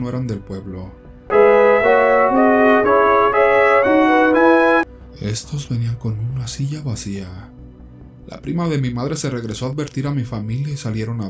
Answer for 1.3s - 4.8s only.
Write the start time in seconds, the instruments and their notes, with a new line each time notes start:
1.30 tuba G#3, trombone G#4, horn B4, trumpet E5
1.81 tuba A#3, trombone F#4, horn C#5
2.30 tuba C4, horn G#4, trumpet D#5
2.82 tuba C#4, trombone E4, trumpet C#5
3.32 trombone G#4, horn C#5, trumpet E5
3.83 tuba D#4, trombone F#4, trumpet F#5
4.08 horn B4
4.33 trombone E4, tuba E4, trumpet G#5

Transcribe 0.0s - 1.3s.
no eran del pueblo.